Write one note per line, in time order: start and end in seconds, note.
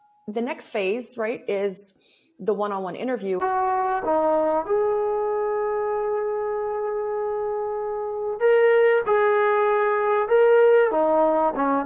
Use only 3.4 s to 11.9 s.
3.40 4.02 F#4
4.04 4.65 D#4
4.65 8.39 G#4
8.39 9.02 A#4
9.06 10.28 G#4
10.28 10.91 A#4
10.91 11.53 D#4
11.55 11.85 C#4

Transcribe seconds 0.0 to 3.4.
the next phase, right, is the one-on-one interview.